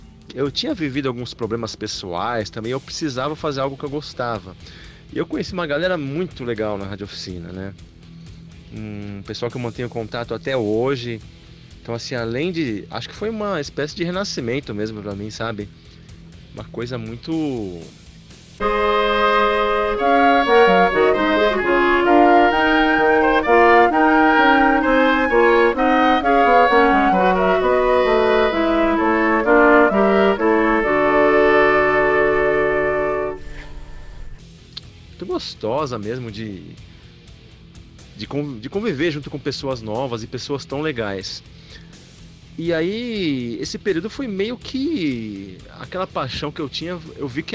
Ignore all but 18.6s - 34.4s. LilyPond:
<<
  \new Staff \with { instrumentName = "flute" } { \time 4/4 \tempo 4 = 130 dis''2. f''4 | fis''8 f''8 dis''4. cis''4 f''8~ | f''8 g''2 f''4 g''8~ | g''4. gis''2 fis''8~ |
fis''8 f''4 fis''4. e''8 dis''8~ | dis''4. e''4 cis''4 d''8~ | d''8 e''4 cis''4 d''4.~ | d''1 | }
  \new Staff \with { instrumentName = "oboe" } { \time 4/4 c''2. cis''4~ | cis''4. c''4 gis'4 ais'8~ | ais'2 c''8 d''4 ais'8~ | ais'4. c''4 cis''4 dis''8~ |
dis''8 cis''2 b'8 ais'8 b'8~ | b'2~ b'8 a'4 f'8~ | f'8 ais'4 a'2~ a'8~ | a'1 | }
  \new Staff \with { instrumentName = "clarinet" } { \time 4/4 gis'1 | ais'4 fis'8 dis'8 gis'16 fis'16 f'4.~ | f'8 dis'2 f'4 dis'8~ | dis'2~ dis'8 f'4 dis'8~ |
dis'8 gis'4 cis'4 fis'4.~ | fis'4. e'2 d'8~ | d'8 g'4 e'4 fis'4.~ | fis'1 | }
  \new Staff \with { instrumentName = "bassoon" } { \time 4/4 gis2. cis'4 | ais8 fis8 dis8 gis4 cis4 d'8~ | d'8 dis'4 dis4 ais4 dis'8~ | dis'8 cis'4 c'4 ais4 c'8~ |
c'8 cis'8 b8 ais8 gis8 fis4 b8~ | b8 a4 gis4 a4 ais8~ | ais8 g4 a4 d4.~ | d1 | }
>>